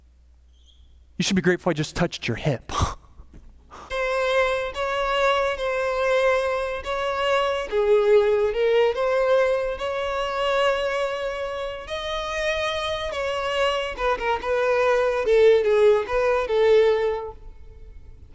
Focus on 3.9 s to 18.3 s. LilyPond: \new Staff \with { instrumentName = "violin" } { \time 4/4 \tempo 4 = 143 c''2 cis''2 | c''2. cis''4~ | cis''4 gis'2 ais'4 | c''2 cis''2~ |
cis''2. dis''4~ | dis''2 cis''2 | b'8 ais'8 b'2 a'4 | gis'4 b'4 a'2 | }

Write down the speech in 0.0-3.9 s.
You should be grateful I just touched your hip.